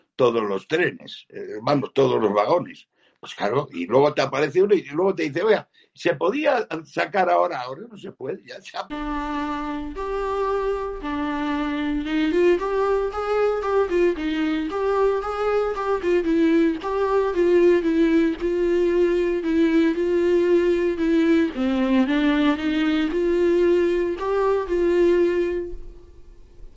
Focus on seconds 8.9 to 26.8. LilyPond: \new Staff \with { instrumentName = "viola" } { \time 4/4 \tempo 4 = 114 d'2 g'2 | d'2 dis'8 f'8 g'4 | gis'4 g'8 f'8 dis'4 g'4 | gis'4 g'8 f'8 e'4 g'4 |
f'4 e'4 f'2 | e'4 f'2 e'4 | c'4 d'4 dis'4 f'4~ | f'4 g'4 f'2 | }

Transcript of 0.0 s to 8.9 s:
todos los trenes, eh, vamos, todos los vagones? Pues claro, y luego te aparece uno y luego te dice, oiga, ¿se podía sacar ahora? Ahora no se puede, ya se ha